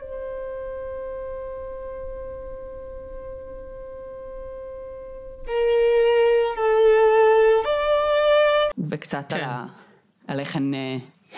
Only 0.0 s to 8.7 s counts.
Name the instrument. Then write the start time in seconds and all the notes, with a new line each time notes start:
violin
0.00 C5
5.46 A#4
6.55 A4
7.64 D5